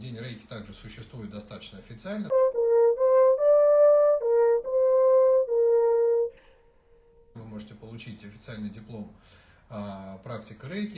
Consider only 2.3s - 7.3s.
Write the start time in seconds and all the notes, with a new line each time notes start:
2.30 C5
2.54 A#4
2.96 C5
3.38 D5
4.21 A#4
4.64 C5
5.47 A#4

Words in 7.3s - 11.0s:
Вы можете получить официальный диплом практика рейки